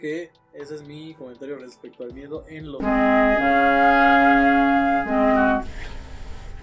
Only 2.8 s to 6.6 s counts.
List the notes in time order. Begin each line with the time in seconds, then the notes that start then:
2.80 G#3 C4 G#4 D#5
3.35 C#3 C#4 F5
5.04 G#3 C4 D#5
5.34 F#4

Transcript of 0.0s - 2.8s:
que ese es mi comentario respecto al miedo en lo